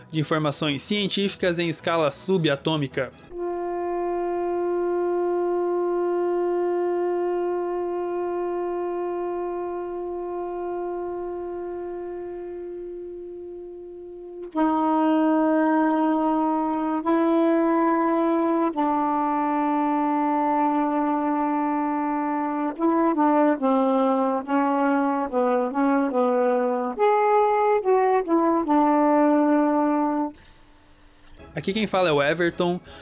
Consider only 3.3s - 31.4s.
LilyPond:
\new Staff \with { instrumentName = "saxophone" } { \time 4/4 \tempo 4 = 71 f'1~ | f'1~ | f'1~ | f'4~ f'16 dis'2~ dis'8.~ |
dis'16 e'2 d'4.~ d'16~ | d'2. e'8 d'8 | c'4 cis'4 b8 cis'8 b4 | gis'4 fis'8 e'8 d'2 | }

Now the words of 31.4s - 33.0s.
Aqui quem fala é o Everton,